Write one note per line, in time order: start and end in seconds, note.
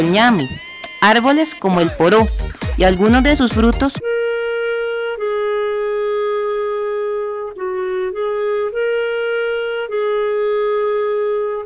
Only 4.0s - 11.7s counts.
4.00 5.17 A#4
5.17 7.52 G#4
7.56 8.12 F#4
8.12 8.71 G#4
8.71 9.89 A#4
9.89 11.65 G#4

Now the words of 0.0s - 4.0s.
el ñami, árboles como el poró y algunos de sus frutos